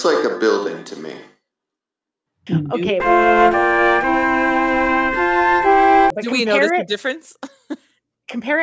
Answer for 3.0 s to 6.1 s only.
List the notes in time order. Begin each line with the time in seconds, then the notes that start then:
3.00 A3 F4 C5 F5
3.51 A#3 D5 G5
4.00 C4 E4 C5
5.12 F4 A5
5.60 E4 G4 G5